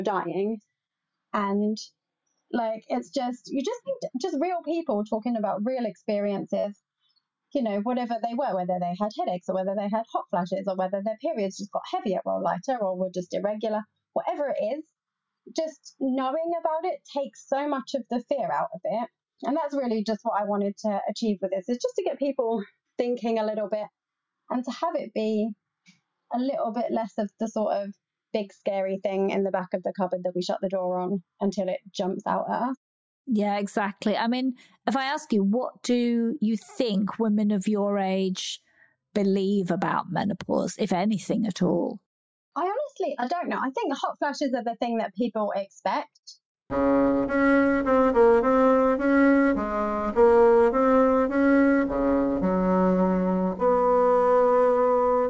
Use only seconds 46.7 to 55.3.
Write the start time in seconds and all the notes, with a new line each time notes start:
46.70 C#3
47.27 C#4
47.84 C4
48.13 A#3
48.42 C4
48.98 C#4
49.55 G#3
50.14 A#3
50.71 C4
51.28 C#4
51.88 C#3
52.40 F#3
53.58 B3